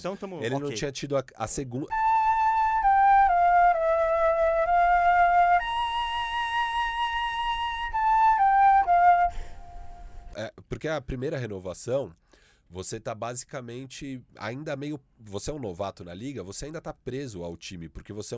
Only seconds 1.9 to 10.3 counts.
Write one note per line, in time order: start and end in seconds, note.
1.90 2.82 A5
2.82 3.28 G5
3.28 3.73 F5
3.73 4.66 E5
4.66 5.59 F5
5.59 7.91 A#5
7.92 8.38 A5
8.38 8.84 G5
8.85 9.32 F5